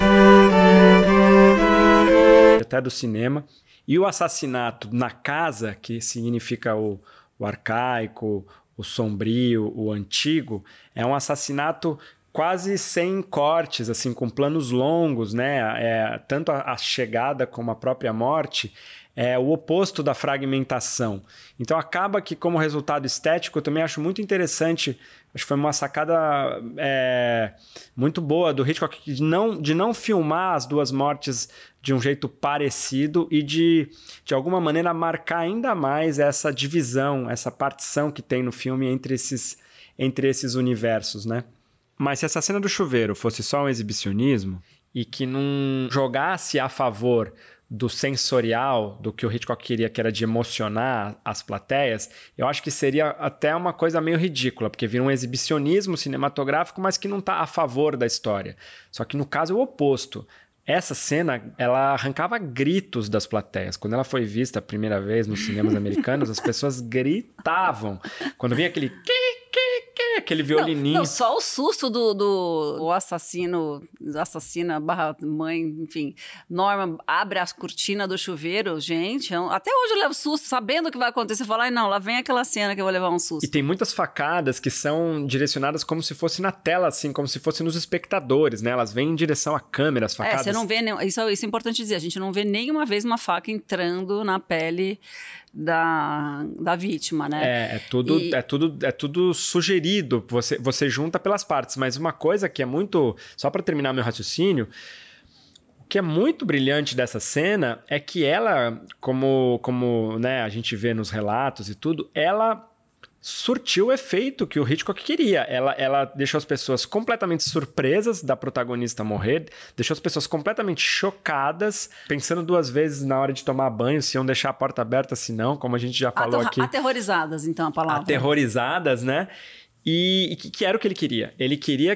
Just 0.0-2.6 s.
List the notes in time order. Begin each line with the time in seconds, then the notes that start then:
0.00 G3 G4 B4 D5
0.49 F#3 A4
0.77 B4
1.05 G3 G4 C5
1.55 G#3 E4 B4 E5
2.05 A3 C5
2.12 A4